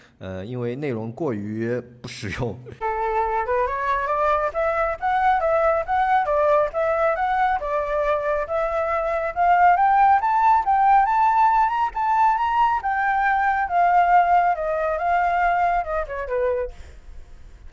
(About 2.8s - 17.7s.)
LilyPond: \new Staff \with { instrumentName = "flute" } { \time 4/4 \tempo 4 = 138 a'4. b'8 cis''4 d''4 | e''4 fis''4 e''4 fis''4 | d''4 e''4 fis''4 d''4~ | d''4 e''2 f''4 |
g''4 a''4 g''4 a''4~ | a''8 ais''8 a''4 ais''4 g''4~ | g''4 f''2 dis''4 | f''2 dis''8 cis''8 b'4 | }